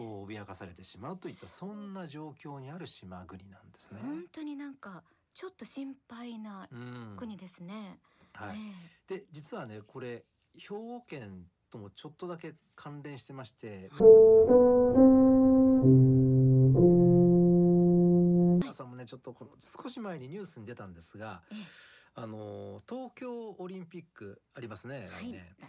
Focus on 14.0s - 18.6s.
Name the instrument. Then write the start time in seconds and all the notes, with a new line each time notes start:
tuba
14.00 A3
14.47 B3
14.94 C4
15.82 C3
16.77 F3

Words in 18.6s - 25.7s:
皆さんもねちょっとこの少し前にニュースに出たんですがええあの東京オリンピックありますねはい来年。